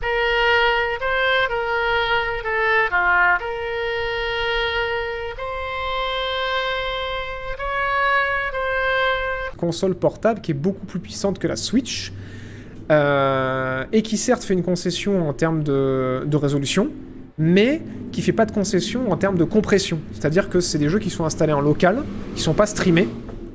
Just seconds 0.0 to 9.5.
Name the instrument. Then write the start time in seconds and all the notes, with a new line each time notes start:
oboe
0.02 A#4
1.00 C5
1.49 A#4
2.43 A4
2.90 F4
3.39 A#4
5.37 C5
7.58 C#5
8.52 C5